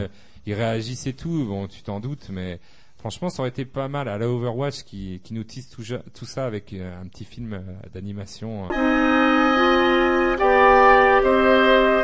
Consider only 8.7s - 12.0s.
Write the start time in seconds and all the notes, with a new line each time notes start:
8.70 C4 D#4 D#5 G#5
9.55 F4
10.37 B3 G4 D5 G5
11.22 C4 C5 D#5